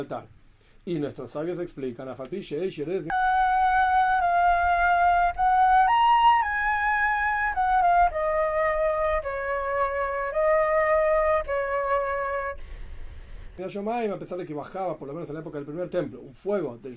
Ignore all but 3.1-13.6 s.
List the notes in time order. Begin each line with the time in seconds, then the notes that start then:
3.10 F#5
4.21 F5
5.36 F#5
5.87 A#5
6.42 G#5
7.54 F#5
7.81 F5
8.11 D#5
9.22 C#5
10.32 D#5
11.46 C#5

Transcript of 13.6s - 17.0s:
de que bajaba, por lo menos en la época del primer templo, un fuego del